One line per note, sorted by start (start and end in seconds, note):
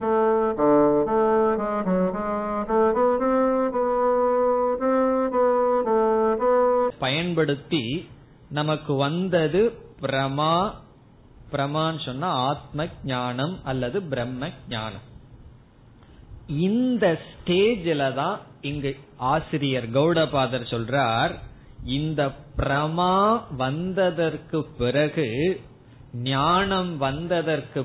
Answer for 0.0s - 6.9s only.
0.00 0.54 A3
0.56 1.05 D3
1.05 1.57 A3
1.57 1.83 G#3
1.84 2.11 F#3
2.12 2.65 G#3
2.67 2.93 A3
2.93 3.19 B3
3.19 3.71 C4
3.71 4.78 B3
4.79 5.30 C4
5.30 5.83 B3
5.84 6.37 A3
6.38 6.90 B3